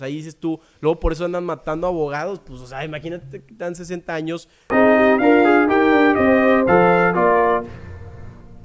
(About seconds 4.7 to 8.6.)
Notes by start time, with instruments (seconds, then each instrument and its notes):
4.70 tuba C4, trombone D#4, horn G#4, trumpet D#5
4.96 horn G4
5.18 tuba D4, horn F4, trombone A#4, trumpet F5
5.44 trombone G#4
5.67 tuba D#4, trombone G4, horn A#4, trumpet G5
5.91 tuba D4
6.15 tuba C4, horn C5, trumpet D#5
6.66 tuba F3, trombone A4, trumpet F5
7.14 tuba A#3, trombone F4, horn A#4, trumpet D5